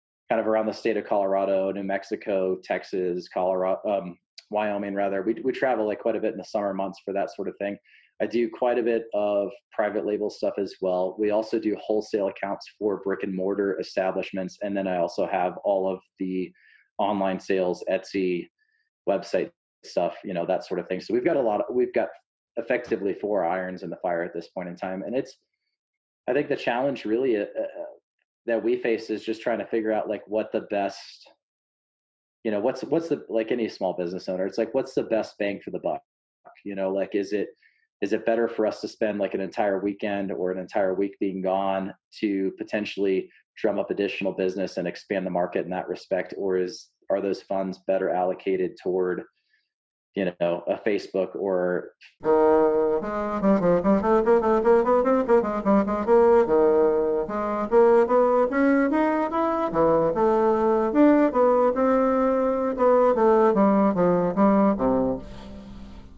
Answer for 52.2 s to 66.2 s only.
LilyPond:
\new Staff \with { instrumentName = "bassoon" } { \time 4/4 \tempo 4 = 148 dis2 gis4 g8 f8 | g8 a8 ais8 a8 ais8 b8 c'8 ais8 | gis8 g8 gis8 ais4 dis4.~ | dis8 gis4 ais4 b4 cis'8~ |
cis'8 dis'4 e'4 e4 a8~ | a4. d'4 b4 c'8~ | c'2 b4 a4 | g4 f4 g4 c4 | }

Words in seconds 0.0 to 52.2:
kind of around the state of Colorado, New Mexico, Texas, Colorado, um, Wyoming, rather. We, we travel like quite a bit in the summer months for that sort of thing. I do quite a bit of private label stuff as well. We also do wholesale accounts for brick and mortar establishments. And then I also have all of the online sales, Etsy, website stuff, you know, that sort of thing. So we've got a lot of, we've got effectively four irons in the fire at this point in time. And it's, I think the challenge really uh, uh that we face is just trying to figure out like what the best you know what's what's the like any small business owner it's like what's the best bang for the buck you know like is it is it better for us to spend like an entire weekend or an entire week being gone to potentially drum up additional business and expand the market in that respect or is are those funds better allocated toward you know a facebook or